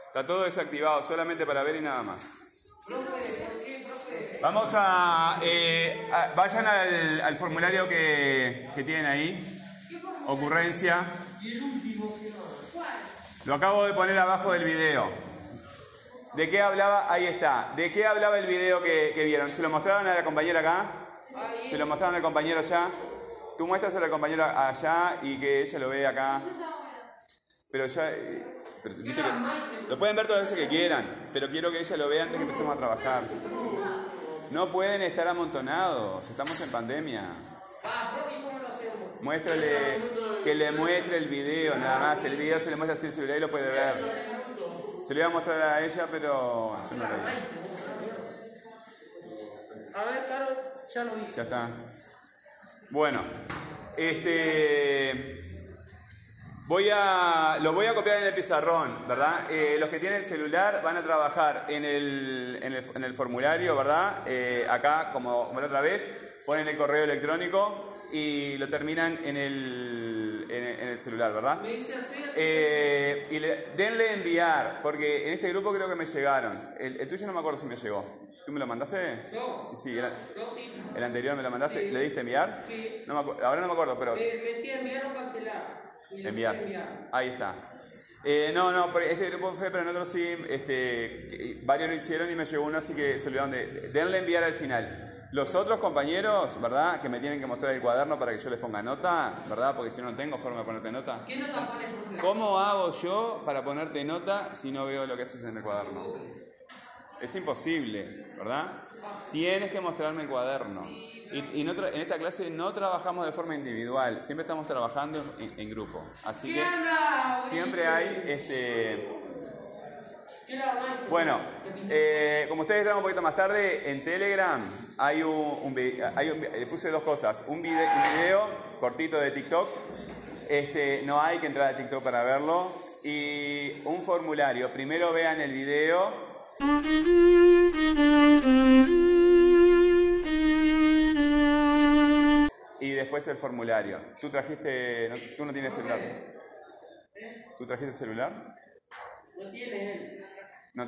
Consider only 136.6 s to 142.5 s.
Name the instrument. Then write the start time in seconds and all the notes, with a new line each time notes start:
viola
136.60 D4
136.84 D#4
137.04 F4
137.73 D#4
137.95 D4
138.42 C4
138.86 F4
140.24 D#4
141.15 D4